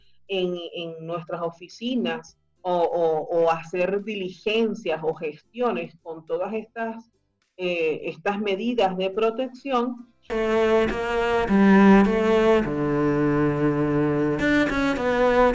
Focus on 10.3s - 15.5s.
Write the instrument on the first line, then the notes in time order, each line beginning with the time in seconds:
cello
10.30 A3
10.90 A#3
11.48 G3
12.05 A3
12.65 D3
14.39 D4
14.70 C#4
14.96 B3